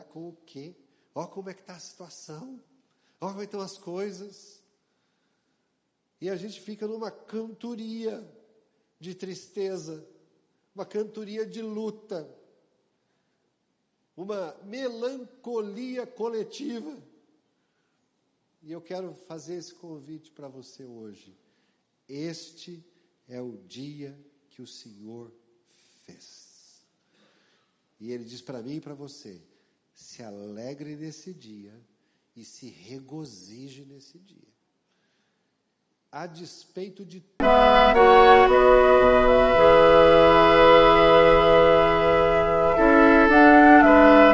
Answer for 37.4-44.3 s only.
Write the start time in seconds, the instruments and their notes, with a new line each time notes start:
37.40 bassoon G#3, clarinet B3, oboe B4, flute E5
37.92 bassoon A#3, clarinet F#4, oboe C#5, flute F#5
38.46 bassoon B3, oboe B4, flute D#5
38.99 bassoon B2
39.27 flute E5
39.56 bassoon E3, clarinet G#4
42.76 bassoon C#4, clarinet E4, oboe A4
43.28 bassoon D4, clarinet D4, flute F#5
43.82 bassoon G#3, oboe B4, flute E5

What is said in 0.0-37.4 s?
com o quê? Olha como é que está a situação. Olha como é estão as coisas. E a gente fica numa cantoria de tristeza, uma cantoria de luta, uma melancolia coletiva. E eu quero fazer esse convite para você hoje. Este é o dia que o Senhor fez. E ele diz para mim e para você: se alegre nesse dia e se regozije nesse dia. A despeito de